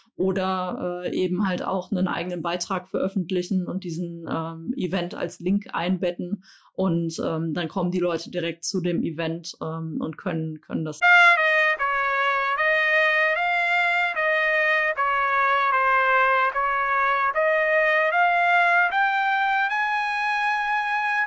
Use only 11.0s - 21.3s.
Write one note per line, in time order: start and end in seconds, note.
11.01 11.36 F5
11.36 11.76 D#5
11.78 12.56 C#5
12.56 13.35 D#5
13.35 14.14 F5
14.15 14.94 D#5
14.96 15.72 C#5
15.72 16.50 C5
16.53 17.32 C#5
17.34 18.11 D#5
18.11 18.90 F5
18.91 19.69 G5
19.69 21.27 G#5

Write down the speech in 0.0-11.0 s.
oder äh, eben halt auch einen eigenen Beitrag veröffentlichen und diesen ähm, Event als Link einbetten und ähm, dann kommen die Leute direkt zu dem Event ähm, und können können das